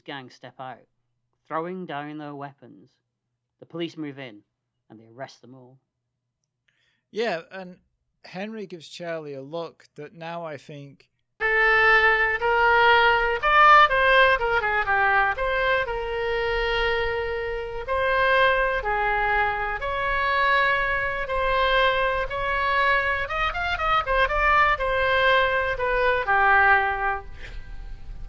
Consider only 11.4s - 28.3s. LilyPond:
\new Staff \with { instrumentName = "oboe" } { \time 4/4 \tempo 4 = 121 a'2 ais'2 | d''4 c''4 ais'8 gis'8 g'4 | c''4 ais'2.~ | ais'4 c''2 gis'4~ |
gis'4 cis''2. | c''2 cis''2 | dis''8 f''8 dis''8 c''8 d''4 c''4~ | c''4 b'4 g'2 | }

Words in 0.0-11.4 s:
gang step out, throwing down their weapons. The police move in, and they arrest them all. yeah, and Henry gives Charlie a look that now I think